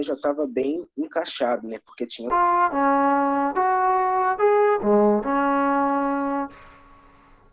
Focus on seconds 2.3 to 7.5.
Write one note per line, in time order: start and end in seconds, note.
2.30 2.71 F4
2.71 3.55 C#4
3.55 4.38 F#4
4.38 4.80 G#4
4.82 5.23 G#3
5.23 6.50 C#4